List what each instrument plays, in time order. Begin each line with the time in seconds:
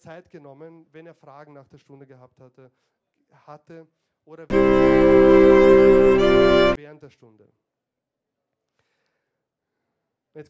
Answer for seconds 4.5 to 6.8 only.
4.50 cello C3, viola G3, violin E4 C5
6.18 violin F4 D5